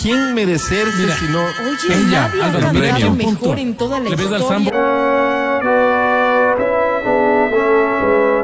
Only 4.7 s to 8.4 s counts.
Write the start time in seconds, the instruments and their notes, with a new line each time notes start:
4.70 tuba A#3, trombone C#4, horn C#5, trumpet F#5
5.60 tuba B3, trombone F#4, horn B4, trumpet D5
6.57 tuba C#4, trombone E4, trumpet E5
7.02 tuba B3, trombone D4, horn G#4
7.49 tuba A3, trombone C#4, horn A4
7.99 tuba G#3, horn B4